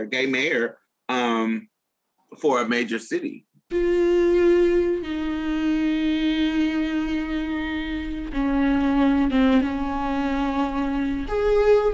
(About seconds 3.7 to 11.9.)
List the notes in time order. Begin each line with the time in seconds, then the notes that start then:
3.71 F4
5.02 D#4
8.32 C#4
9.30 C4
9.61 C#4
11.27 G#4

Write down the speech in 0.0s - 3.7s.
gay mayor um, for a major city.